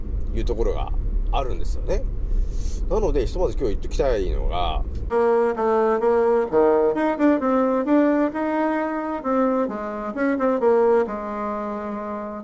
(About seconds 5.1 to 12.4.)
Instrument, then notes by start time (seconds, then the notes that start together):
bassoon
5.10 A#3
5.55 A3
6.00 A#3
6.50 D#3
6.94 D#4
7.18 D4
7.39 C4
7.85 D4
8.33 D#4
9.23 C4
9.67 G#3
10.14 C#4
10.38 C4
10.59 A#3
11.06 G#3